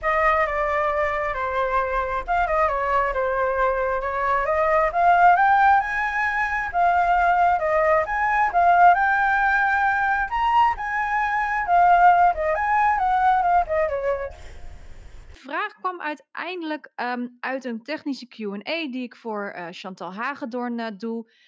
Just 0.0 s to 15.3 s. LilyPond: \new Staff \with { instrumentName = "flute" } { \time 4/4 \tempo 4 = 134 dis''4 d''2 c''4~ | c''4 f''8 dis''8 cis''4 c''4~ | c''4 cis''4 dis''4 f''4 | g''4 gis''2 f''4~ |
f''4 dis''4 gis''4 f''4 | g''2. ais''4 | gis''2 f''4. dis''8 | gis''4 fis''4 f''8 dis''8 cis''4 | }